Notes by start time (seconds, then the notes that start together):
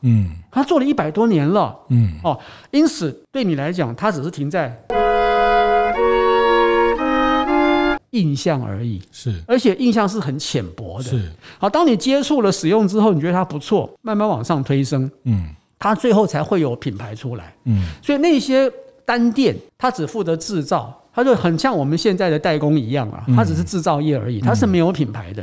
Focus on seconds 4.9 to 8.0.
4.90 G#3 G#4 B4 F5
5.93 A#3 F#4 C#5 A#5
6.44 F4
6.93 C4 D#4 D#5 G#5
7.43 D4 F4 F5